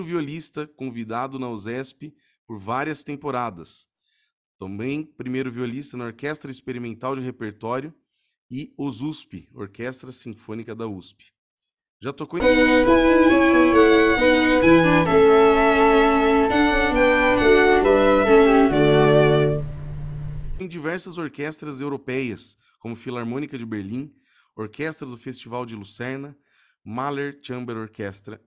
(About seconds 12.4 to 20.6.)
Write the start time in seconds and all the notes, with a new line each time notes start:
12.40 B3 D#4 B4 F#5
12.85 E4 G#5
13.07 D#4
13.29 C#4 C#5
13.52 B3
13.72 A3 F#5
14.17 B3 D#4 B4
14.61 E3 E4 G#5
14.83 D4
15.05 A3 C#4 A4 E5
16.49 D4 F#5
16.70 C#4
16.90 B3 B4 G5
17.36 A3 F#4 F#5
17.82 G3 B4 E5
18.24 A3 C#4 A4
18.46 G4
18.67 D3 A3 F#4 D5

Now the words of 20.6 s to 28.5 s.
em diversas orquestras europeias, como Filarmônica de Berlim, Orquestra do Festival de Lucerna, Mahler Chamber Orchestra,